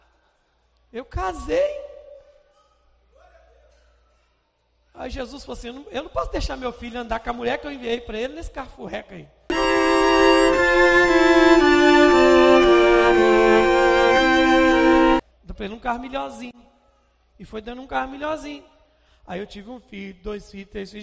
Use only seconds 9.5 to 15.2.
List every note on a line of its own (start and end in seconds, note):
9.50 10.53 E4
9.50 10.55 G4
9.50 11.58 C5
9.50 10.52 A#5
10.52 14.17 F4
10.52 11.08 F4
10.52 12.59 A5
11.08 11.59 E4
11.58 12.11 D4
11.58 13.14 D5
12.11 12.63 C4
12.59 13.14 A#3
12.59 15.18 G5
13.14 13.64 A3
13.14 14.70 C5
13.64 14.16 A#3
14.17 15.20 C4
14.17 15.20 E4
14.70 15.20 A#4